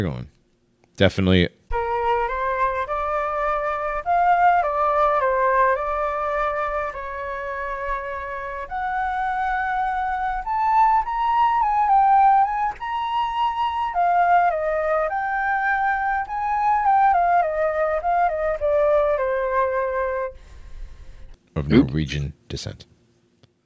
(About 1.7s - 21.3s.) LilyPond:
\new Staff \with { instrumentName = "flute" } { \time 4/4 \tempo 4 = 103 ais'4 c''4 d''2 | f''4 d''4 c''4 d''4~ | d''4 cis''2. | fis''2. a''4 |
ais''4 gis''8 g''4 gis''8 ais''4~ | ais''4 f''4 dis''4 g''4~ | g''4 gis''4 g''8 f''8 dis''4 | f''8 dis''8 d''4 c''2 | }